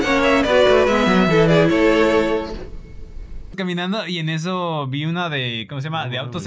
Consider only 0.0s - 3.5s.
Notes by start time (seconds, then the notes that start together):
0.00 A#3 C#4 C#5 F#5
0.23 E5
0.43 B3 B4 D5
0.49 F#4
0.67 A3
0.86 G#3 B3 E5
1.06 F#3
1.27 E3 E4 A4
1.47 G#4 D5
1.69 A3 A4 C#5